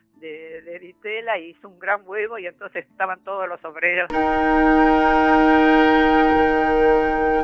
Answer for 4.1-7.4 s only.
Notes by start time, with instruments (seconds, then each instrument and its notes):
4.10 clarinet D#4, bassoon D#4, oboe A#4, flute G5
6.35 bassoon D#3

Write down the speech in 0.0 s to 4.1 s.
de, de Ditela y hizo un gran huevo y entonces estaban todos los obreros